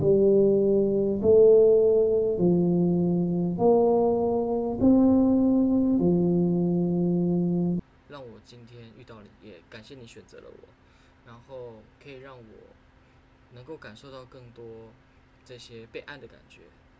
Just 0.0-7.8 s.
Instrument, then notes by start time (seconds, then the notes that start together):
tuba
0.00 G3
1.22 A3
2.38 F3
3.58 A#3
4.80 C4
5.98 F3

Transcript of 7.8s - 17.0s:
让我今天遇到你，也感谢你选择了我，然后可以让我能够感受到更多这些被爱的感觉，